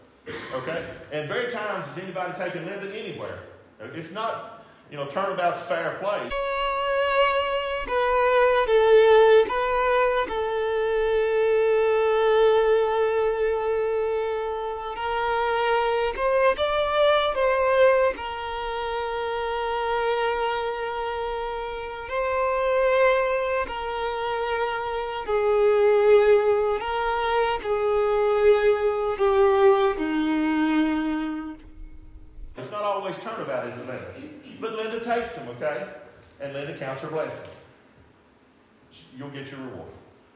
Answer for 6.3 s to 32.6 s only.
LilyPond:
\new Staff \with { instrumentName = "violin" } { \time 4/4 \tempo 4 = 76 cis''2 b'4 a'4 | b'4 a'2.~ | a'2. ais'4~ | ais'8 c''8 d''4 c''4 ais'4~ |
ais'1 | c''2 ais'2 | gis'2 ais'4 gis'4~ | gis'4 g'4 dis'2 | }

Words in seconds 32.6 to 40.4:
It's not always turnabout, is it, Linda? But Linda takes them, okay? And Linda counts her blessings. You'll get your reward.